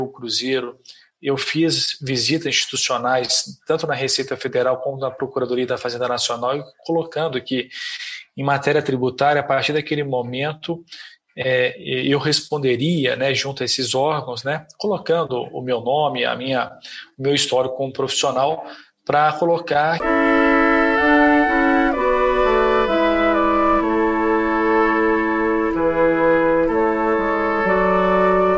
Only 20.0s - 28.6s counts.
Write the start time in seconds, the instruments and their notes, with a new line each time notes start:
20.00 bassoon C#4, clarinet E4, oboe A4, flute E5
20.96 clarinet D4, bassoon D4, flute F#5
21.46 bassoon C#4, clarinet E4
21.91 bassoon B3, clarinet F#4, oboe B4, flute D5
22.44 bassoon A3
22.87 bassoon G#3, clarinet E4, flute E5
23.33 flute D5
23.80 bassoon A3, flute C#5
23.88 oboe A4
25.74 bassoon E3, oboe G#4, flute B4
26.66 bassoon A3, oboe A4
26.73 flute C#5
27.17 bassoon G#3
27.64 bassoon F#3, clarinet F#4, flute D5